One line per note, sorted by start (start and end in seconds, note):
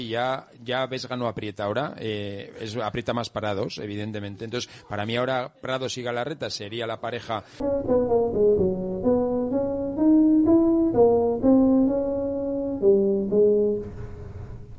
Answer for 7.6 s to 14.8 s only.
7.60 7.84 C#4
7.87 8.08 B3
8.08 8.32 A#3
8.33 8.57 G#3
8.57 9.03 F#3
9.03 9.50 B3
9.50 9.97 C#4
9.97 10.44 D#4
10.46 10.93 E4
10.93 11.41 A#3
11.42 11.86 C4
11.86 12.81 C#4
12.81 13.28 G3
13.30 13.77 G#3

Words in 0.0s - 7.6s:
y ya, ya Vesga no aprieta ahora, eh, es, aprieta más parados, evidentemente. Entonces, para mí ahora Prados y Galarreta sería la pareja